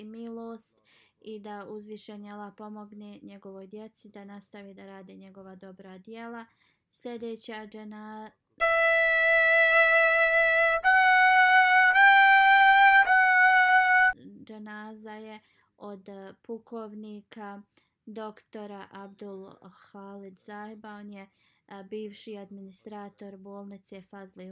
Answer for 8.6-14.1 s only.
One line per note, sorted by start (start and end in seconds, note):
8.60 10.81 E5
10.83 11.93 F#5
11.93 13.04 G5
13.05 14.13 F#5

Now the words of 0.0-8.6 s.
i milost i da uzvišeni Allah pomogne njegovoj djeci da nastavi da rade njegova dobra dijela. Sljedeća džena,